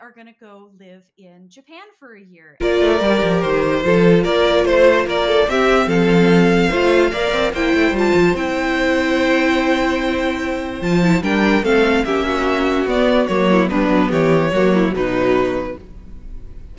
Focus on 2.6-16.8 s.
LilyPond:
<<
  \new Staff \with { instrumentName = "violin" } { \time 4/4 \tempo 4 = 146 d''2 c''2 | d''4 c''4 d''4 e''4 | f''1 | g''4 a''4 g''2~ |
g''1 | a''4 g''4 f''4 e''4~ | e''4 d''4 cis''4 b'4 | cis''2 b'2 | }
  \new Staff \with { instrumentName = "violin" } { \time 4/4 ais'2. a'4 | ais'4 c''4 ais'8 a'8 g'4 | a'2 c''4 d''4 | c''1~ |
c''1~ | c''4 ais'4 a'4 g'8 fis'8~ | fis'2~ fis'8 e'8 d'4 | g'4 fis'8 e'8 dis'2 | }
  \new Staff \with { instrumentName = "viola" } { \time 4/4 f'4 g'2 f'4~ | f'2. c'4~ | c'2 f'4 ais'4 | e'4 f'4 e'2~ |
e'1 | f'8 e'8 d'4 c'4 cis'4~ | cis'4 b4 ais4 b4~ | b4 ais4 fis2 | }
  \new Staff \with { instrumentName = "cello" } { \time 4/4 ais8 a8 g8 f8 dis4 f4 | ais4 a4 ais4 c'4 | f2 a4 ais8 c'8 | ais8 a8 g8 f8 c'2~ |
c'1 | f4 g4 a4 ais4~ | ais4 b4 fis4 g8 fis8 | e4 fis4 b,2 | }
>>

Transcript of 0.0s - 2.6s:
are going to go live in Japan for a year